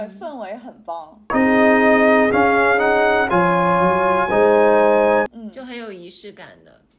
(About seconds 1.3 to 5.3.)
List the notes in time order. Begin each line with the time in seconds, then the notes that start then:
1.30 C4 D#4 G#4 D#5
2.32 C#4 F5
2.78 D#4 F#5
3.29 F3 F4 C#5 G#5
3.80 F#3
4.29 G#3 D#4 C5